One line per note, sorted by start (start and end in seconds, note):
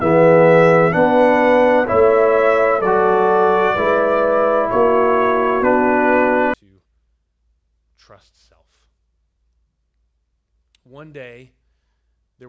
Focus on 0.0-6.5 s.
0.00 0.94 E3
0.00 0.91 B3
0.00 0.94 G#4
0.00 0.93 E5
0.91 1.88 B3
0.91 1.85 D4
0.91 1.87 B4
0.91 1.86 F#5
1.87 2.81 A3
1.87 2.81 E4
1.87 2.79 C#5
1.87 2.81 E5
2.79 3.75 F#3
2.79 3.73 A4
2.79 4.68 D5
2.86 3.77 F#4
3.74 4.70 G#3
3.74 5.62 E4
3.74 4.68 B4
4.70 5.60 A#3
4.70 6.54 F#4
4.70 5.63 C#5
5.60 6.54 B3
5.60 6.54 D4
5.60 6.54 B4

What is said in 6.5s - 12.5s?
to trust self. One day, there